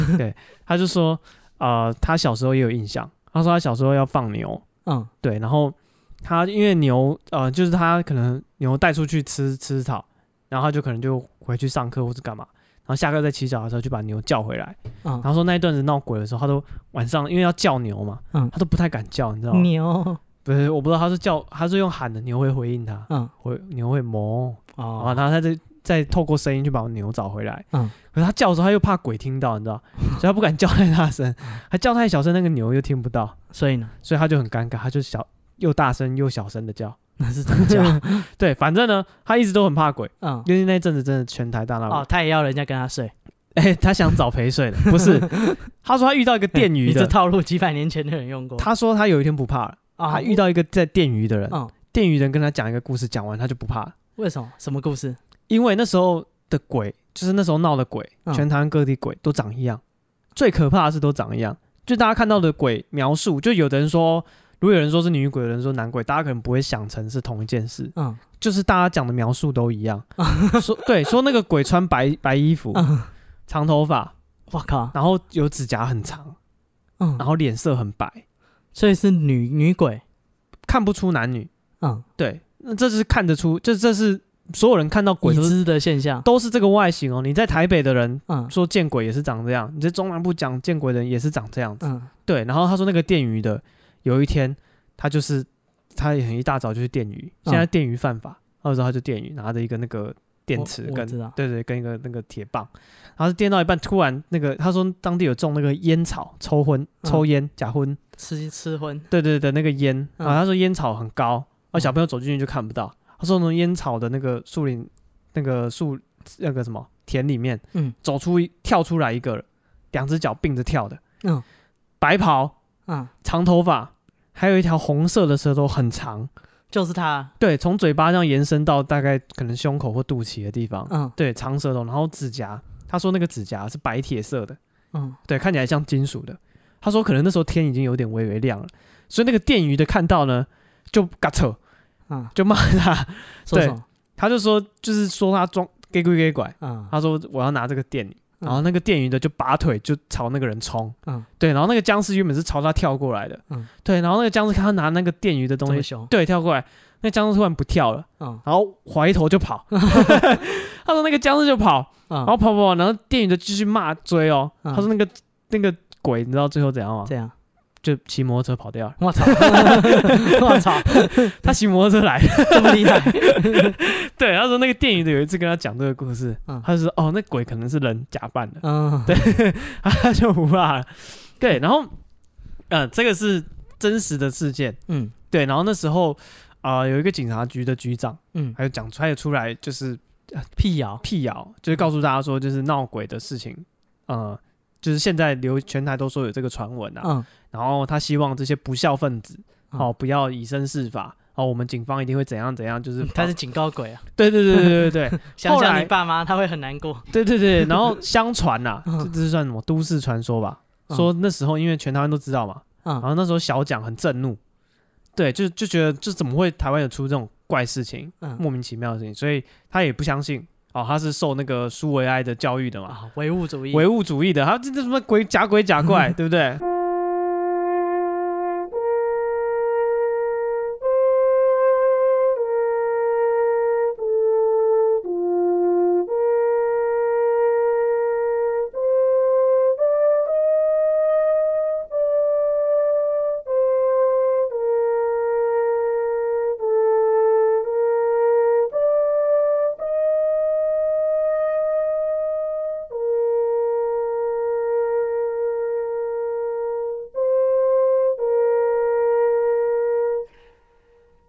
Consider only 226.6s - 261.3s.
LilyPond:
\new Staff \with { instrumentName = "horn" } { \time 4/4 \tempo 4 = 57 f'2 ais'2 | c''4. ais'4. a'4 | f'4 ais'2~ ais'8 c''8~ | c''8 d''8 dis''4. d''4. |
c''4 ais'2 a'4 | ais'4 d''4 dis''2~ | dis''4 ais'2.~ | ais'4 c''4 ais'2 | }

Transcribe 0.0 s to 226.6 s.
对，他就说啊、呃，他小时候也有印象，他说他小时候要放牛，嗯，对，然后他因为牛呃，就是他可能牛带出去吃吃草。然后他就可能就回去上课或者干嘛，然后下课再骑脚踏车去把牛叫回来。嗯，然后说那一段子闹鬼的时候，他都晚上因为要叫牛嘛，嗯，他都不太敢叫，你知道吗？牛。不是，我不知道他是叫，他是用喊的，牛会回应他，嗯，会牛会哞哦，然后他在再透过声音去把牛找回来。嗯，可是他叫的时候他又怕鬼听到，你知道，所以他不敢叫太大声，他叫太小声，那个牛又听不到，所以呢，所以他就很尴尬，他就小又大声又小声的叫。那是怎么叫？对，反正呢，他一直都很怕鬼。嗯，因为那阵子真的全台大闹鬼。哦，他也要人家跟他睡。哎、欸，他想找陪睡的，不是？他说他遇到一个电鱼的。这套路几百年前的人用过。他说他有一天不怕了。啊、遇到一个在电鱼的人。嗯。电鱼人跟他讲一个故事，讲完他就不怕了。为什么？什么故事？因为那时候的鬼，就是那时候闹的鬼，嗯、全台湾各地鬼都长一样。最可怕的是都长一样。就大家看到的鬼描述，就有的人说。如果有人说是女鬼，有人说男鬼，大家可能不会想成是同一件事。嗯，就是大家讲的描述都一样。嗯、说对，说那个鬼穿白白衣服，嗯、长头发，我靠，然后有指甲很长，嗯，然后脸色很白，所以是女女鬼，看不出男女。嗯，对，那这是看得出，这这是所有人看到鬼知的现象，都是这个外形哦。你在台北的人，嗯，说见鬼也是长这样；你在中南部讲见鬼的人也是长这样子。嗯，对。然后他说那个电鱼的。有一天，他就是他也很一大早就去电鱼，现在电鱼犯法，那时候他就电鱼拿着一个那个电池跟对对，跟一个那个铁棒，然后电到一半，突然那个他说当地有种那个烟草，抽荤抽烟假荤吃吃荤，对对对，那个烟啊，他说烟草很高，而小朋友走进去就看不到。他说从烟草的那个树林那个树那个什么田里面，嗯，走出跳出来一个两只脚并着跳的，嗯，白袍，嗯，长头发，还有一条红色的舌头很长。就是它，对，从嘴巴这样延伸到大概可能胸口或肚脐的地方，嗯，对，长舌头，然后指甲，他说那个指甲是白铁色的，嗯，对，看起来像金属的。他说可能那时候天已经有点微微亮了，所以那个电鱼的看到呢，就嘎扯，啊，就骂他，对，他就说就是说他装给鬼给拐，嗯，他说我要拿这个电你。然后那个电鱼的就拔腿就朝那个人冲，嗯，对，然后那个僵尸原本是朝他跳过来的，嗯，对，然后那个僵尸看他拿那个电鱼的东西，对，跳过来，那僵尸突然不跳了，嗯，然后回头就跑， 他说那个僵尸就跑，然后跑跑跑，然后电鱼的继续骂追哦，他说那个那个鬼你知道最后怎样吗？这样。就骑摩托车跑掉了。我操！我操！他骑摩托车来，这么厉害。对，他说那个电影的有一次跟他讲这个故事，嗯、他就说哦，那鬼可能是人假扮的。嗯，对，他就不怕了。对，然后，嗯、呃，这个是真实的事件。嗯，对，然后那时候啊、呃，有一个警察局的局长，嗯，还有讲出来出来就是辟谣，辟谣，就是告诉大家说，就是闹鬼的事情，呃。就是现在流全台都说有这个传闻啊，嗯、然后他希望这些不孝分子，嗯、哦，不要以身试法，哦，我们警方一定会怎样怎样，就是他是警告鬼啊，对对对对对对对，想想 你爸妈他会很难过，对对对，然后相传呐、啊，这这是算什么都市传说吧？嗯、说那时候因为全台湾都知道嘛，嗯、然后那时候小蒋很震怒，对，就就觉得就怎么会台湾有出这种怪事情，嗯、莫名其妙的事情，所以他也不相信。哦，他是受那个苏维埃的教育的嘛？唯物主义，唯物主义的，他这这什么鬼假鬼假怪， 对不对？